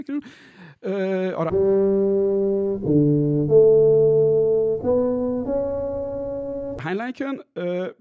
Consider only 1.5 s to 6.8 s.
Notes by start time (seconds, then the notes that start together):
1.50 G3
2.85 D3
3.48 A3
4.82 B3
5.45 C#4